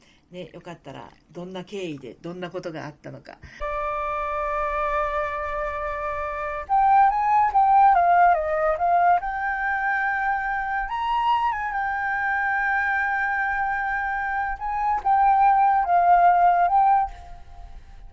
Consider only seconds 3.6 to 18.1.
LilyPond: \new Staff \with { instrumentName = "flute" } { \time 4/4 \tempo 4 = 142 d''1~ | d''2.~ d''16 g''8.~ | g''16 gis''4 g''4 f''4 dis''8.~ | dis''16 f''4 g''2~ g''8.~ |
g''4~ g''16 ais''4. gis''8 g''8.~ | g''1~ | g''2 gis''4 g''4~ | g''4 f''2 g''4 | }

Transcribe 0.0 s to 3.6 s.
ね、よかったら、どんな経緯で、どんなことがあったのか。